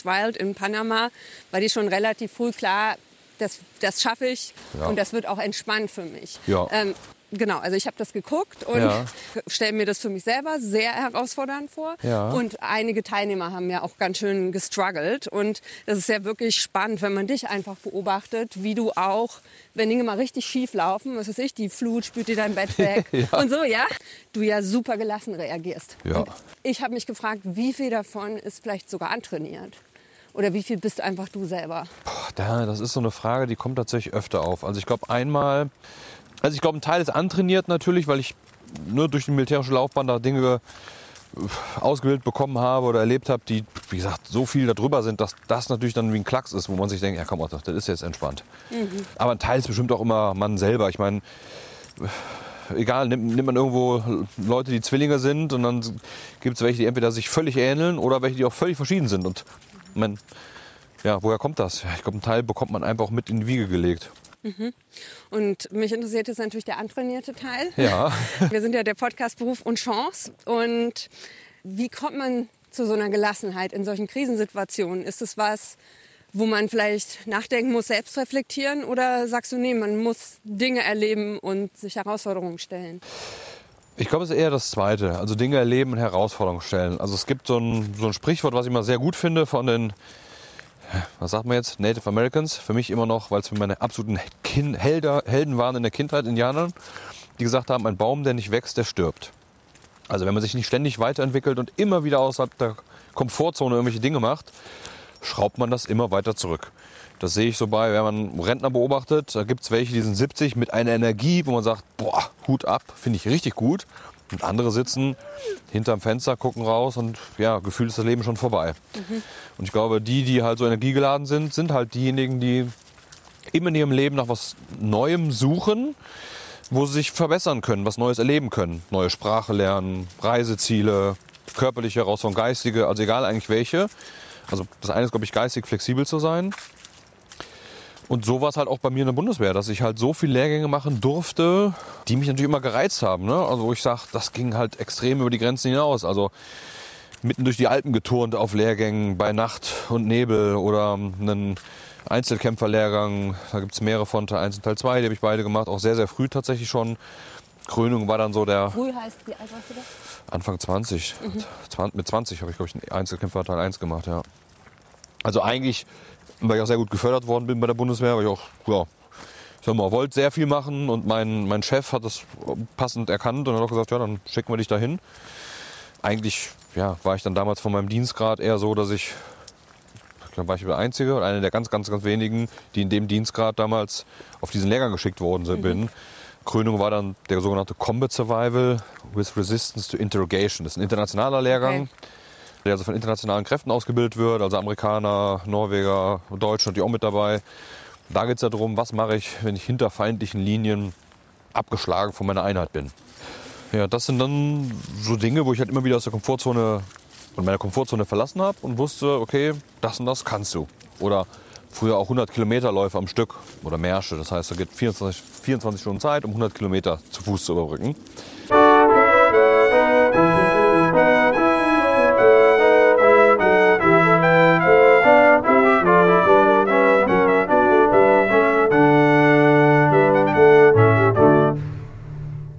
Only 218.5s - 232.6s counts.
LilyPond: <<
  \new Staff \with { instrumentName = "trumpet" } { \time 4/4 \tempo 4 = 147 d''4 e''4 fis''2 | gis''2 fis''4 gis''4~ | gis''4 fis''2 e''4 | fis''4 e''4 g''4 f''4~ |
f''4 e''4 d''2 | e''4 fis''8 e''8 d''4 e''4~ | e''4 fis''2. | e''8 fis''16 g''16 fis''4 e''4 d''4 | }
  \new Staff \with { instrumentName = "horn" } { \time 4/4 a'4. b'8 cis''4 b'4~ | b'1 | cis''2 b'2 | a'4 g'8 a'8 b'4 c''4 |
d''4 g'4 a'4 b'8 ais'8 | b'4 ais'4 fis'4 b'4 | a'1 | b'4 a'4. g'8 fis'4 | }
  \new Staff \with { instrumentName = "trombone" } { \time 4/4 fis'4 e'2 dis'4 | e'2 dis'4 e'4~ | e'2 dis'4 e'4 | dis'4 e'2. |
d'4 e'8 g'8 f'8 e'8 d'4 | cis'8. b16 cis'4 d'2 | cis'4 d'2.~ | d'2 cis'4 a4 | }
  \new Staff \with { instrumentName = "tuba" } { \time 4/4 d'4 cis'4 a4 b4 | e8 fis8 gis8 e8 b4 e'8 dis'8 | cis'8 b8 a2 gis4 | fis4 e2 a4 |
b4 c'4 f4 g4~ | g4 fis4 b8 a8 g4 | a4 d2. | g4 a4 a,4 d4 | }
>>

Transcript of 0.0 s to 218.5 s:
Wild in Panama, war dir schon relativ früh klar, das, das schaffe ich ja. und das wird auch entspannt für mich. Ja. Ähm, genau, also ich habe das geguckt und ja. stelle mir das für mich selber sehr herausfordernd vor. Ja. Und einige Teilnehmer haben ja auch ganz schön gestruggelt. Und das ist ja wirklich spannend, wenn man dich einfach beobachtet, wie du auch, wenn Dinge mal richtig schief laufen, was weiß ich, die Flut spült dir dein Bett weg ja. und so, ja, du ja super gelassen reagierst. Ja. Und ich habe mich gefragt, wie viel davon ist vielleicht sogar antrainiert? Oder wie viel bist einfach du selber? Boah, das ist so eine Frage, die kommt tatsächlich öfter auf. Also ich glaube einmal, also ich glaube, ein Teil ist antrainiert natürlich, weil ich nur durch die militärische Laufbahn da Dinge äh, ausgebildet bekommen habe oder erlebt habe, die, wie gesagt, so viel darüber sind, dass das natürlich dann wie ein Klacks ist, wo man sich denkt, ja komm, das ist jetzt entspannt. Mhm. Aber ein Teil ist bestimmt auch immer man selber. Ich meine, egal, nimmt, nimmt, man irgendwo Leute, die Zwillinge sind und dann gibt es welche, die entweder sich völlig ähneln oder welche, die auch völlig verschieden sind. Und man, ja, woher kommt das? Ich glaube, einen Teil bekommt man einfach mit in die Wiege gelegt. Mhm. Und mich interessiert jetzt natürlich der antrainierte Teil. Ja. Wir sind ja der Podcast Beruf und Chance. Und wie kommt man zu so einer Gelassenheit in solchen Krisensituationen? Ist es was, wo man vielleicht nachdenken muss, selbst reflektieren? Oder sagst du, nee, man muss Dinge erleben und sich Herausforderungen stellen? Ich glaube, es ist eher das Zweite. Also Dinge erleben und Herausforderungen stellen. Also es gibt so ein, so ein Sprichwort, was ich mal sehr gut finde von den, was sagt man jetzt, Native Americans. Für mich immer noch, weil es für meine absoluten kind Helder, Helden waren in der Kindheit, Indianern, die gesagt haben, ein Baum, der nicht wächst, der stirbt. Also wenn man sich nicht ständig weiterentwickelt und immer wieder außerhalb der Komfortzone irgendwelche Dinge macht, schraubt man das immer weiter zurück. Das sehe ich so bei, wenn man Rentner beobachtet, da gibt es welche, die sind 70 mit einer Energie, wo man sagt, boah, Hut ab, finde ich richtig gut. Und andere sitzen hinterm Fenster, gucken raus und ja, gefühlt ist das Leben schon vorbei. Mhm. Und ich glaube, die, die halt so energiegeladen sind, sind halt diejenigen, die immer in ihrem Leben nach was Neuem suchen, wo sie sich verbessern können, was Neues erleben können. Neue Sprache lernen, Reiseziele, körperliche Herausforderungen, geistige, also egal eigentlich welche. Also das eine ist, glaube ich, geistig flexibel zu sein. Und so war es halt auch bei mir in der Bundeswehr, dass ich halt so viele Lehrgänge machen durfte, die mich natürlich immer gereizt haben. Ne? Also wo ich sage, das ging halt extrem über die Grenzen hinaus. Also mitten durch die Alpen geturnt auf Lehrgängen bei Nacht und Nebel oder einen Einzelkämpferlehrgang. Da gibt es mehrere von Teil 1 und Teil 2, die habe ich beide gemacht, auch sehr, sehr früh tatsächlich schon. Krönung war dann so der. Früh heißt, wie alt warst du da? Anfang 20. Mhm. Mit 20 habe ich, glaube ich, einen Einzelkämpfer Teil 1 gemacht, ja. Also eigentlich, weil ich auch sehr gut gefördert worden bin bei der Bundeswehr, weil ich auch, ja, ich sag mal, wollte sehr viel machen und mein, mein Chef hat das passend erkannt und hat auch gesagt, ja, dann schicken wir dich dahin. Eigentlich, ja, war ich dann damals von meinem Dienstgrad eher so, dass ich, ich glaube, war ich der Einzige oder einer der ganz, ganz, ganz wenigen, die in dem Dienstgrad damals auf diesen Lehrgang geschickt worden sind, mhm. bin. Krönung war dann der sogenannte Combat Survival with Resistance to Interrogation. Das ist ein internationaler Lehrgang, okay. Der also von internationalen Kräften ausgebildet wird, also Amerikaner, Norweger, Deutsche und die auch mit dabei. Da geht es ja darum, was mache ich, wenn ich hinter feindlichen Linien abgeschlagen von meiner Einheit bin. Ja, das sind dann so Dinge, wo ich halt immer wieder aus der Komfortzone und meiner Komfortzone verlassen habe und wusste, okay, das und das kannst du. Oder früher auch 100 Kilometerläufe am Stück oder Märsche. Das heißt, da geht 24, 24 Stunden Zeit, um 100 Kilometer zu Fuß zu überbrücken.